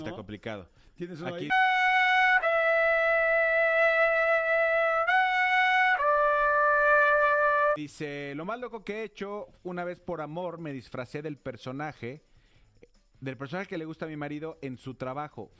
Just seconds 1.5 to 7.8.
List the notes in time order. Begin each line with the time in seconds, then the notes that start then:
1.50 F#5
2.42 E5
5.07 F#5
5.98 D5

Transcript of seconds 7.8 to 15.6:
dice, lo más loco que he hecho, una vez por amor me disfracé del personaje, del personaje que le gusta a mi marido en su trabajo.